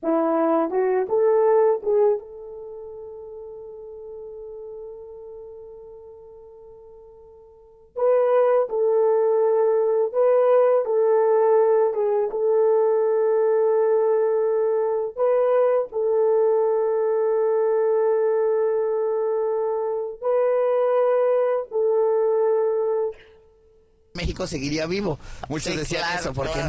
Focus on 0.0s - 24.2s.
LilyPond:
\new Staff \with { instrumentName = "horn" } { \time 4/4 \tempo 4 = 83 e'4 fis'8 a'4 gis'8 a'4~ | a'1~ | a'2. b'4 | a'2 b'4 a'4~ |
a'8 gis'8 a'2.~ | a'4 b'4 a'2~ | a'1 | b'2 a'2 | }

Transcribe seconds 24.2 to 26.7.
México seguiría vivo. Muchos Sí, decían claro, eso, porque claro.